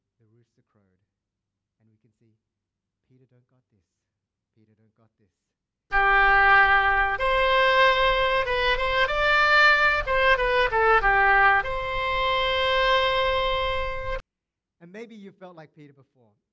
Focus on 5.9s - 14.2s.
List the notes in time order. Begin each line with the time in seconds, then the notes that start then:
5.91 G4
7.19 C5
8.45 B4
8.77 C5
9.07 D5
10.06 C5
10.37 B4
10.71 A4
11.01 G4
11.63 C5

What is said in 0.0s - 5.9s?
the rooster crowed. And we can see, Peter don't got this. Peter don't got this.